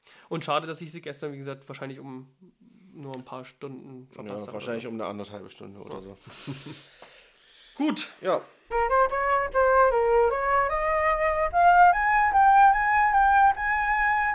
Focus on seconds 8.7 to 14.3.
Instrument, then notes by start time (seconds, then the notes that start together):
flute
8.70 A#4
8.89 C5
9.10 C#5
9.53 C5
9.90 A#4
10.30 C#5
10.69 D#5
11.52 F5
11.92 G#5
12.32 G5
12.73 G#5
13.13 G5
13.56 G#5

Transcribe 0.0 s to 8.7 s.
Und schade, dass ich sie gestern, wie gesagt, wahrscheinlich um nur ein paar Stunden verpasst ja, habe. Wahrscheinlich um eine anderthalbe Stunde oder ja. so. Gut. Ja,